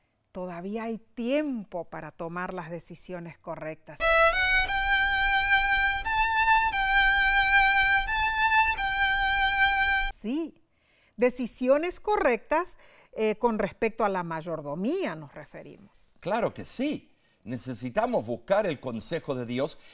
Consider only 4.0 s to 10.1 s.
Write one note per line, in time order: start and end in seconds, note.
4.00 4.33 E5
4.33 4.67 F#5
4.67 6.04 G5
6.04 6.72 A5
6.72 8.07 G5
8.07 8.75 A5
8.77 10.11 G5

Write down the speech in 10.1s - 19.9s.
Sí, decisiones correctas eh, con respecto a la mayordomía nos referimos. Claro que sí. Necesitamos buscar el consejo de Dios